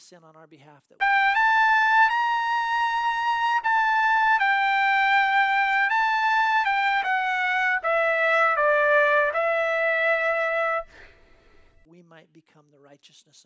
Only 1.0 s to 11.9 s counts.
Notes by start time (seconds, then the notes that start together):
1.00 G5
1.35 A5
2.09 A#5
3.63 A5
4.39 G5
5.90 A5
6.64 G5
7.03 F#5
7.83 E5
8.56 D5
9.33 E5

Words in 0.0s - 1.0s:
sin on our behalf that